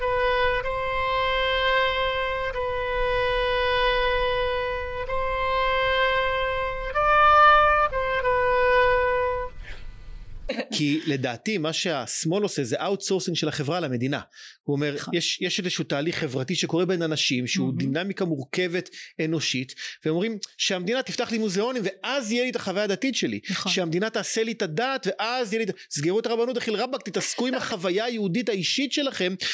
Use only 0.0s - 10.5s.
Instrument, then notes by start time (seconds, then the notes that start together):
oboe
0.00 B4
0.63 C5
2.53 B4
5.08 C5
6.94 D5
7.91 C5
8.22 B4